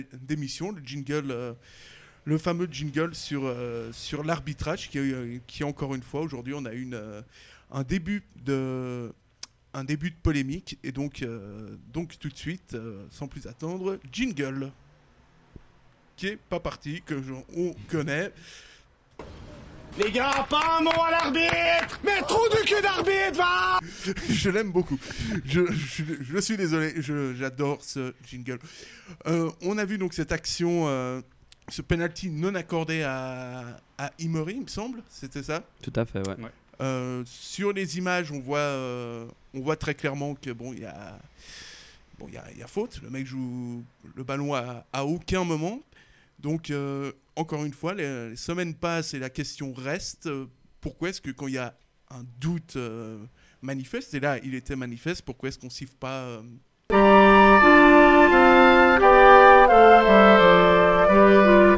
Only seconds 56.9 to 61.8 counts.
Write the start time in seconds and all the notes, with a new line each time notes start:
56.90 G3 G4 D5 A#5
57.59 D4 F4 A5
58.30 C4 F5
58.96 B3 G4 D5 G5
59.67 A3 A4 C5 F5
60.03 G3 E5
60.38 F3 D5
61.07 G3 G4 B4
61.43 F4